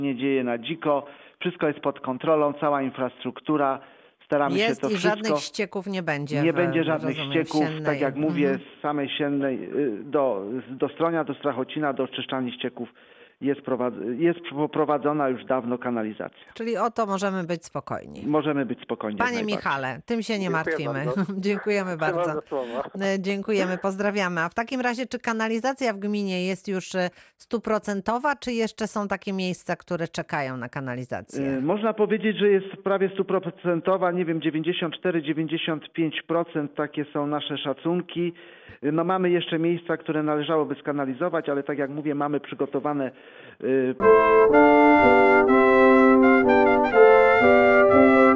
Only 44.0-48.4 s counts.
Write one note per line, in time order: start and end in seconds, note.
44.00 44.49 A3
44.00 44.48 E4
44.00 44.98 A4
44.00 44.50 C5
44.49 44.98 D4
44.49 45.47 D4
44.49 45.46 F5
44.98 45.47 B3
44.98 46.91 G4
45.46 46.44 C4
45.46 46.42 C4
45.46 46.19 E5
46.21 46.46 F5
46.42 46.92 B3
46.42 46.90 D4
46.42 46.65 G5
46.65 46.78 F5
46.83 46.91 G5
46.91 47.40 A3
46.91 47.41 A4
46.91 47.40 C5
46.91 47.88 F5
47.40 47.88 B3
47.40 48.36 G4
47.40 48.12 D5
47.89 48.36 C4
47.89 48.36 E5
48.13 48.36 C5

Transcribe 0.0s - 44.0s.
nie dzieje na dziko. Wszystko jest pod kontrolą, cała infrastruktura. Staramy Jest się to i wszystko. żadnych ścieków nie będzie. Nie w- będzie żadnych rozumiem, ścieków, Siennej. tak jak mówię, Mhm. z samej Siennej y, do, do Stronia, do Strachocina, do oczyszczalni ścieków jest, jest poprowadzona już dawno kanalizacja. Czyli o to możemy być spokojni. Możemy być spokojni. Panie. Michale, tym się nie Dziękuję martwimy. bardzo. Dziękujemy bardzo. E, Dziękujemy, pozdrawiamy. A w takim razie, czy kanalizacja w gminie jest już e, stuprocentowa, czy jeszcze są takie miejsca, które czekają na kanalizację? Y, Można powiedzieć, że jest prawie stuprocentowa, nie wiem, 94-95% takie są nasze szacunki. No mamy jeszcze miejsca, które należałoby skanalizować, ale tak jak mówię, mamy przygotowane y,